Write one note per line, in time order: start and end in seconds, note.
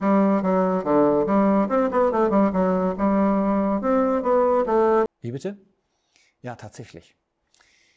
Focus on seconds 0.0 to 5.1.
0.01 0.42 G3
0.42 0.84 F#3
0.84 1.26 D3
1.26 1.68 G3
1.68 1.90 C4
1.91 2.11 B3
2.11 2.29 A3
2.29 2.50 G3
2.52 2.95 F#3
2.98 3.81 G3
3.81 4.22 C4
4.22 4.64 B3
4.66 5.06 A3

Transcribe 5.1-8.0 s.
Wie bitte? Ja, tatsächlich.